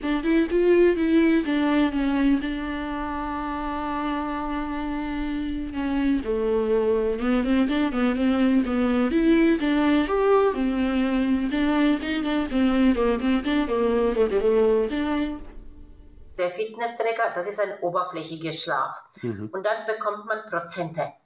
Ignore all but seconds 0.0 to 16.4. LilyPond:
\new Staff \with { instrumentName = "viola" } { \time 4/4 \tempo 4 = 125 d'8 e'8 f'4 e'4 d'4 | cis'4 d'2.~ | d'1 | cis'4 a2 b8 c'8 |
d'8 b8 c'4 b4 e'4 | d'4 g'4 c'2 | d'4 dis'8 d'8 c'4 ais8 c'8 | d'8 ais4 a16 g16 a4 d'4 | }